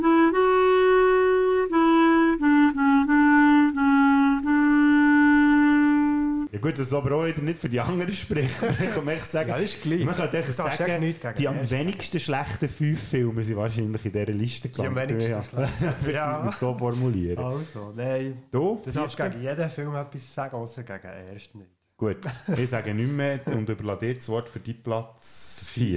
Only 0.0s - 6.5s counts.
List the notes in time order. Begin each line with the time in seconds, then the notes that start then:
0.00 E4
0.31 F#4
1.69 E4
2.38 D4
2.73 C#4
3.05 D4
3.72 C#4
4.43 D4